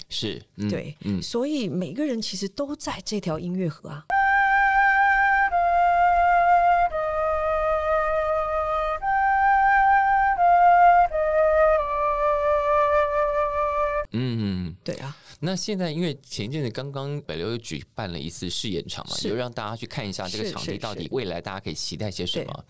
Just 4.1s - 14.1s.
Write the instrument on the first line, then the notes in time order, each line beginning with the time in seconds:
flute
4.10 G5
5.50 F5
6.90 D#5
9.00 G5
10.37 F5
11.10 D#5
11.77 D5